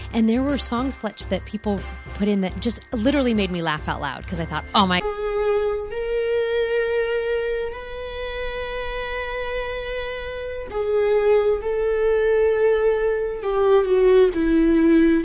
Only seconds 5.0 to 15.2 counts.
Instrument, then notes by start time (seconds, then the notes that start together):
viola
5.00 G#4
5.90 A#4
7.72 B4
10.70 G#4
11.61 A4
13.43 G4
13.84 F#4
14.34 E4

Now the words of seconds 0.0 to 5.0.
and there were songs, Fletch, that people put in that just literally made me laugh out loud because I thought, oh my